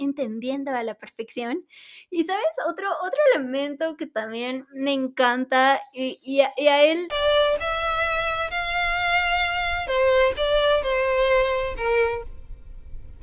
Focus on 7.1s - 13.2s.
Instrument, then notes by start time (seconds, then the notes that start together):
violin
7.10 D5
7.60 E5
8.50 F5
9.87 C5
10.36 D5
10.82 C5
11.76 A#4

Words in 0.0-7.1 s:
entendiendo a la perfección. Y sabes, otro, otro elemento que también me encanta y, y, a, y a él